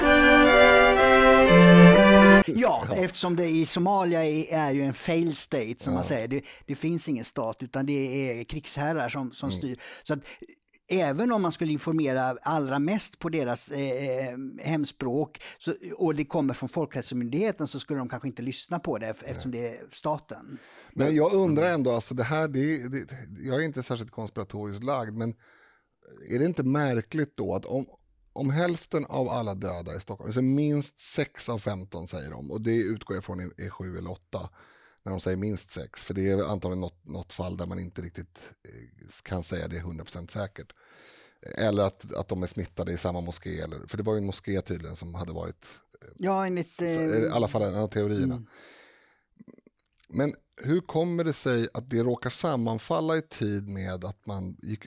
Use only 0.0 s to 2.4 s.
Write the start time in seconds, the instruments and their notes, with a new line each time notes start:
0.00 cello B3 D4, violin D5 G5
0.44 cello G4, violin F5
0.95 cello C4, violin C5 E5
1.46 cello F3 A4, violin D5
1.93 cello G3 G4, violin B4
2.21 cello F4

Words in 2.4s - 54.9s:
Ja, ja, eftersom det i Somalia är, är ju en fail state som ja. man säger. Det, det, finns ingen stat utan det är krigsherrar som, som mm. styr. Så att, även om man skulle informera allra mest på deras eh, eh, hemspråk så, och det kommer från Folkhälsomyndigheten så skulle de kanske inte lyssna på det eftersom det är staten. Men jag undrar ändå, alltså det här, det, det, jag är inte särskilt konspiratoriskt lagd, men är det inte märkligt då att om, om hälften av alla döda i Stockholm, alltså minst 6 av 15 säger de, och det utgår jag från är 7 eller 8, när de säger minst sex. För det är antagligen något, något fall där man inte riktigt eh, kan säga det 100% säkert. Eller att, att de är smittade i samma moské. Eller, för det var ju en moské tydligen som hade varit... Eh, ja, enligt... Eh, I alla fall en av teorierna. Mm. Men hur kommer det sig att det råkar sammanfalla i tid med att man gick